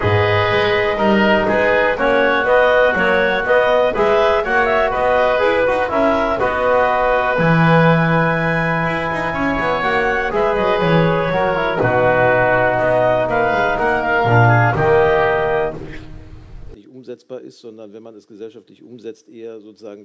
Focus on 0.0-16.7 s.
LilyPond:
<<
  \new Staff \with { instrumentName = "clarinet" } { \time 4/4 \tempo 4 = 122 dis''2. b'4 | cis''4 dis''4 cis''4 dis''4 | e''4 fis''8 e''8 dis''4 b'4 | e''4 dis''2 gis''4~ |
gis''1 | fis''4 e''8 dis''8 cis''2 | b'2 dis''4 f''4 | fis''8 f''4. dis''2 | }
  \new Staff \with { instrumentName = "oboe" } { \time 4/4 b'2 ais'4 gis'4 | fis'1 | b'4 cis''4 b'2 | ais'4 b'2.~ |
b'2. cis''4~ | cis''4 b'2 ais'4 | fis'2. b'4 | ais'4. gis'8 g'2 | }
  \new Staff \with { instrumentName = "trombone" } { \time 4/4 gis'2 dis'2 | cis'4 b4 fis4 b4 | gis'4 fis'2 gis'8 fis'8 | e'4 fis'2 e'4~ |
e'1 | fis'4 gis'2 fis'8 e'8 | dis'1~ | dis'4 d'4 ais2 | }
  \new Staff \with { instrumentName = "double bass" } { \time 4/4 gis,4 gis4 g4 gis4 | ais4 b4 ais4 b4 | gis4 ais4 b4 e'8 dis'8 | cis'4 b2 e4~ |
e2 e'8 dis'8 cis'8 b8 | ais4 gis8 fis8 e4 fis4 | b,2 b4 ais8 gis8 | ais4 ais,4 dis2 | }
>>